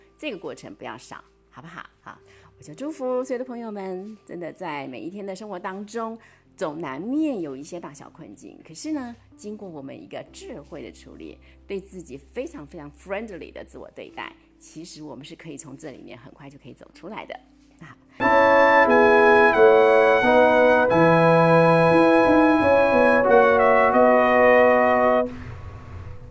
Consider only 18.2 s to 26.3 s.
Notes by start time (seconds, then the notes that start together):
18.20 C#4 E4 C#5 A5
18.85 B3 G#4 G#5
19.53 A3 C#5 F#5
20.21 B3 D#4 B4
20.88 E3 E4 G#5
21.90 E4
22.25 D#4
22.60 C#4 C#5
22.92 B3
23.23 A#3 F#4 F#5
23.58 E5
23.93 B3 B4 D#5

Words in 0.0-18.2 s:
这个过程不要少，好不好？好，我就祝福所有的朋友们，真的在每一天的生活当中，总难免有一些大小困境。可是呢，经过我们一个智慧的处理，对自己非常非常 friendly 的自我对待，其实我们是可以从这里面很快就可以走出来的。啊，